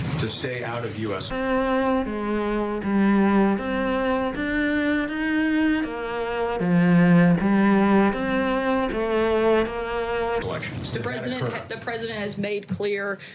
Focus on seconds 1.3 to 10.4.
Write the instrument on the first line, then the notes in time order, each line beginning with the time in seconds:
cello
1.30 C4
2.05 G#3
2.83 G3
3.58 C4
4.35 D4
5.08 D#4
5.84 A#3
6.60 F3
7.40 G3
8.13 C4
8.92 A3
9.66 A#3